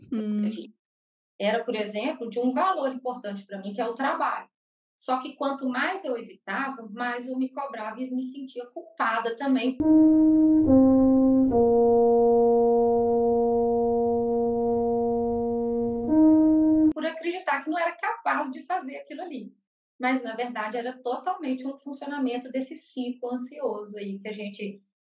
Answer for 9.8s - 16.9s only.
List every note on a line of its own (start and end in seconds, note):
9.80 10.63 D#4
10.66 11.49 C4
11.50 16.08 A#3
16.08 16.91 D#4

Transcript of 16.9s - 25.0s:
por acreditar que não era capaz de fazer aquilo ali mas na verdade era totalmente um funcionamento desse ciclo ansioso aí que a gente